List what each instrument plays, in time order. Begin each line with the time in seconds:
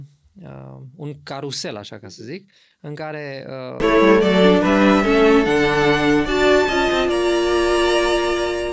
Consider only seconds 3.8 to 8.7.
3.80 viola A3, cello A3, violin E4 C#5
4.00 cello G3
4.20 cello F#3, violin A4 D5
4.42 viola D4
4.61 cello G3, violin B4 E5
5.02 cello A3, viola C#4, violin A4
5.45 cello D3, viola D4, violin F#5
6.24 cello D4, viola F#4, violin D5 A5
6.67 cello C#4, viola F4, violin D#5
6.91 cello C4
7.08 cello A#3, violin D5 A#5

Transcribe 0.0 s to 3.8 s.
uh, un carusel, așa ca să zic, în care